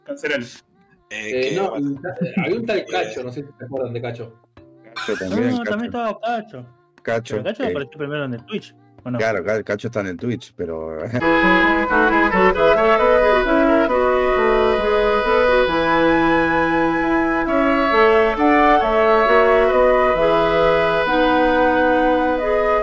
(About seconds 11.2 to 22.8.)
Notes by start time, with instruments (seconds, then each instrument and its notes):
11.20 bassoon E3, clarinet E4, oboe G#4, flute B4
11.42 bassoon F#3
11.63 bassoon G#3
11.89 bassoon A3, clarinet D#4, oboe F#4
12.06 bassoon G#3, clarinet E4, oboe G#4
12.30 bassoon F#3, clarinet F#4, oboe A4
12.53 bassoon E3, clarinet G#4, oboe B4, flute E5
12.75 bassoon A3, clarinet A4, oboe C#5
12.97 bassoon B3, oboe B4, flute D#5
13.21 clarinet G#4
13.32 clarinet F#4
13.44 bassoon C#4, clarinet E4, flute E5
13.67 oboe A#4
13.86 bassoon B3, clarinet F#4, oboe B4, flute D#5
14.36 bassoon A3
14.77 bassoon G#3, clarinet G#4
15.23 bassoon B3, clarinet A4
15.48 clarinet F#4
15.66 bassoon E3, clarinet E4, flute G#5
17.00 bassoon E4
17.45 bassoon C#4, oboe C#5, flute E5
17.90 bassoon A3, clarinet A4
18.36 bassoon D4, oboe D5, flute F#5
18.79 bassoon A3, oboe C#5, flute E5
19.25 bassoon A#3, clarinet F#4
19.67 bassoon B3, oboe B4, flute D#5
20.14 bassoon E3, clarinet G#4, flute E5
21.03 bassoon B3, clarinet D#4, flute F#5
22.38 clarinet G#4, flute D#5